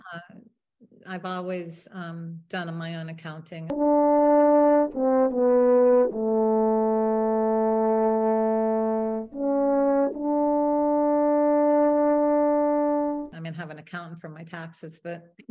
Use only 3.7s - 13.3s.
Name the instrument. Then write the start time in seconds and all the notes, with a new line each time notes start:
horn
3.70 D4
4.94 C4
5.30 B3
6.11 A3
9.32 C#4
10.14 D4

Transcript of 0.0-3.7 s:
Uh, I've always um, done my own accounting.